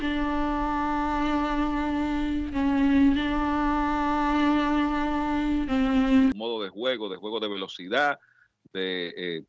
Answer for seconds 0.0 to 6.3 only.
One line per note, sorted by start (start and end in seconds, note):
0.00 2.52 D4
2.52 3.15 C#4
3.15 5.67 D4
5.67 6.30 C4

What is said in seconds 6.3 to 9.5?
modo de juego, de juego de velocidad, de eh,